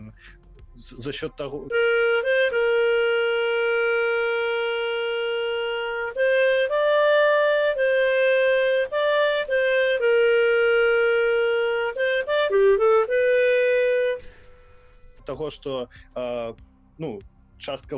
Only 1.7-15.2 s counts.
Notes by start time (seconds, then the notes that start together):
1.70 A#4
2.23 C5
2.51 A#4
6.15 C5
6.69 D5
7.75 C5
8.91 D5
9.47 C5
10.00 A#4
11.95 C5
12.26 D5
12.50 G4
12.77 A4
13.07 B4